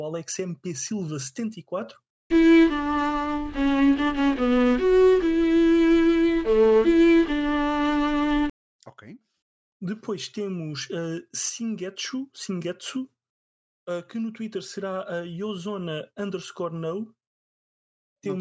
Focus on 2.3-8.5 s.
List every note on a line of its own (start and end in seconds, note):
2.31 2.69 E4
2.69 3.52 D4
3.55 3.96 C#4
3.98 4.14 D4
4.14 4.35 C#4
4.37 4.78 B3
4.78 5.20 F#4
5.21 6.45 E4
6.45 6.84 A3
6.84 7.26 E4
7.28 8.50 D4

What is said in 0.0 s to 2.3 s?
AlexMPSilva74.